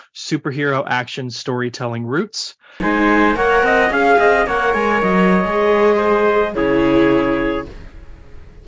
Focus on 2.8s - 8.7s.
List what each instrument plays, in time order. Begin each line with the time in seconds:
2.80 cello G#3, viola D#4, trumpet C5, clarinet G#5
3.34 cello A#3, viola A#4, trumpet C#5, clarinet F#5
3.62 cello C4, trumpet D#5
3.89 cello C#4, viola G#4, clarinet F5, trumpet F5
4.18 cello C4, trumpet D#5
4.46 cello A#3, viola A#4, trumpet C#5, clarinet F#5
4.73 cello G#3, clarinet G#5
5.01 cello F#3, clarinet D#5
5.44 cello G#3, viola G#4
5.97 trumpet C5
6.54 cello C#3, viola E4, trumpet G#4, clarinet C#5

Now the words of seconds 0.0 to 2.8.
superhero action storytelling roots.